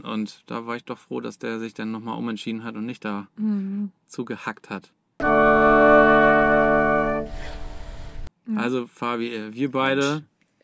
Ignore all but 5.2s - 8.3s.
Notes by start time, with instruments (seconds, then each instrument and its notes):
5.20 bassoon D3, clarinet A3, oboe F#4, flute D5